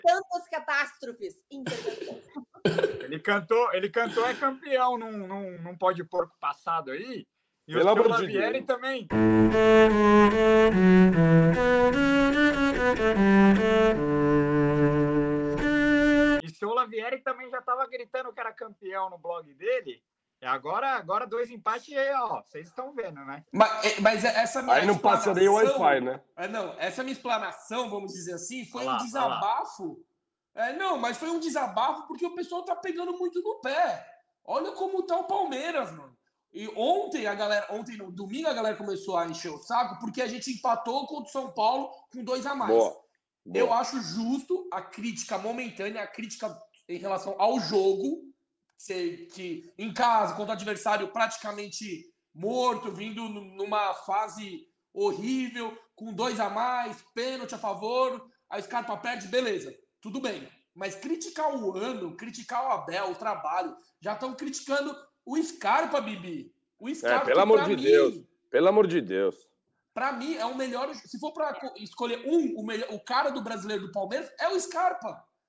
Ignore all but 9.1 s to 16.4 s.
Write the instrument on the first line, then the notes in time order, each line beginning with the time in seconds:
cello
9.11 A2
9.52 A3
9.91 G#3
10.31 A3
10.72 F#3
11.13 E3
11.55 B3
11.93 C#4
12.33 D4
12.54 C#4
12.76 B3
12.97 A3
13.15 G3
13.57 A3
13.95 D3
15.61 D4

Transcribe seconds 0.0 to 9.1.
Tantas catástrofes. ele cantou, ele cantou é campeão num, num, num pó de porco passado aí. E Pelo o seu Lavieri também.